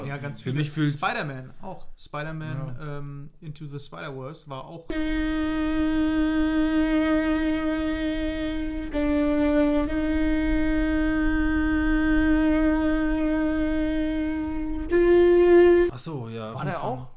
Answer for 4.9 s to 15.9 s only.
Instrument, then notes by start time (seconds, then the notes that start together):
viola
4.90 D#4
8.93 D4
9.87 D#4
14.90 F4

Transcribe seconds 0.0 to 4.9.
Ja, ganz Für viele. mich fühlt- Spider-Man auch. Spider-Man ähm, Into the Spider-Verse war auch.